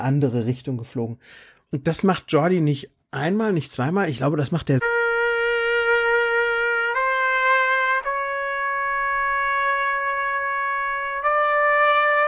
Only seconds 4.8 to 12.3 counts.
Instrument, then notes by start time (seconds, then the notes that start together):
trumpet
4.80 A#4
6.94 C5
8.04 C#5
11.23 D5